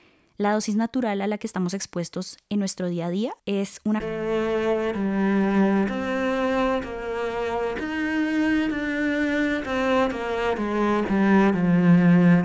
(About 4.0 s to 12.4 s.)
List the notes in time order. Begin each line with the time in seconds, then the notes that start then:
4.00 A3
4.94 G3
5.88 C4
6.83 A#3
7.79 D#4
8.70 D4
9.65 C4
10.10 A#3
10.57 G#3
11.09 G3
11.53 F3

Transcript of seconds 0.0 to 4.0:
La dosis natural a la que estamos expuestos en nuestro día a día es una